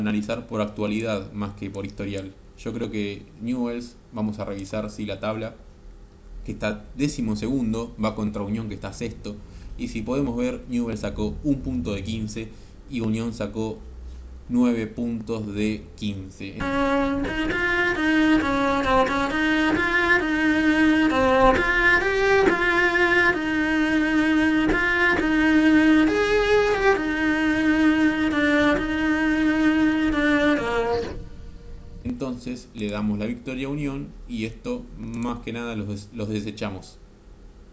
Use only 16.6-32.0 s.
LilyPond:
\new Staff \with { instrumentName = "cello" } { \time 4/4 \tempo 4 = 133 cis'4. dis'8 f'4 dis'4 | cis'4 c'8 cis'8 dis'4 f'4 | dis'2 c'4 f'4 | g'4 f'2 dis'4~ |
dis'2 f'4 dis'4~ | dis'4 gis'4. g'8 dis'4~ | dis'2 d'4 dis'4~ | dis'2 d'4 ais4 | }